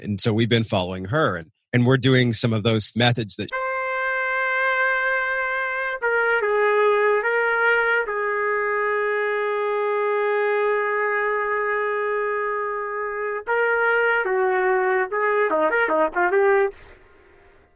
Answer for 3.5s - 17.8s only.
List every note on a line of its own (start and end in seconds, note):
3.52 6.00 C5
6.01 6.41 A#4
6.41 7.23 G#4
7.23 8.05 A#4
8.06 13.44 G#4
13.47 14.25 A#4
14.25 15.08 F#4
15.10 15.50 G#4
15.50 15.70 D#4
15.70 15.88 A#4
15.88 16.09 D#4
16.14 16.31 F4
16.31 16.72 G4